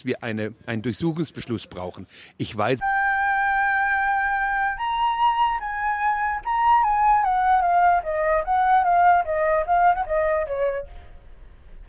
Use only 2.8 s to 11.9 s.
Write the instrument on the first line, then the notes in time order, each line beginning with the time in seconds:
flute
2.80 G5
4.77 A#5
5.60 G#5
6.44 A#5
6.83 G#5
7.24 F#5
7.61 F5
8.03 D#5
8.44 F#5
8.84 F5
9.24 D#5
9.66 F5
9.94 F#5
10.06 D#5
10.46 C#5